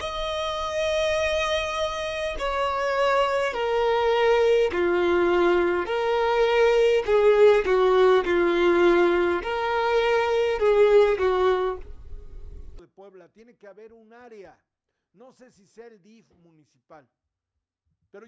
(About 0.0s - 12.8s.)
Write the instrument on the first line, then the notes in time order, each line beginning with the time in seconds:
violin
0.00 D#5
2.39 C#5
3.53 A#4
4.72 F4
5.86 A#4
7.05 G#4
7.65 F#4
8.24 F4
9.42 A#4
10.59 G#4
11.18 F#4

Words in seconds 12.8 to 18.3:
de Puebla, tiene que haber un área. No sé si sea el DIF municipal, pero